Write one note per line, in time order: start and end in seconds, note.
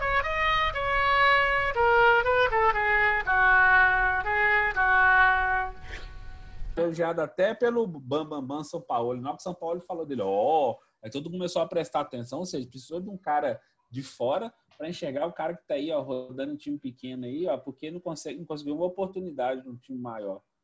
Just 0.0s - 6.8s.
0.00 0.23 C#5
0.23 0.73 D#5
0.73 1.73 C#5
1.75 2.24 A#4
2.24 2.49 B4
2.51 2.73 A4
2.73 3.23 G#4
3.25 4.24 F#4
4.24 4.74 G#4
4.74 5.74 F#4